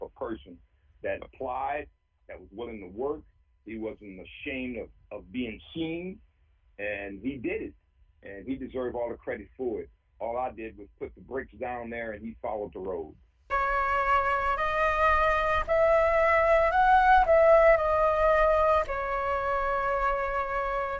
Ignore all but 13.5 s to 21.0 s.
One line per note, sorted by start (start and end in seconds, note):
13.50 14.56 C#5
14.57 15.64 D#5
15.67 16.71 E5
16.71 17.25 F#5
17.25 17.77 E5
17.77 18.84 D#5
18.87 20.99 C#5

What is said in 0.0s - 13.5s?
of person that applied, that was willing to work. He wasn't ashamed of, of being seen, and he did it and he deserved all the credit for it. All I did was put the bricks down there, and he followed the road.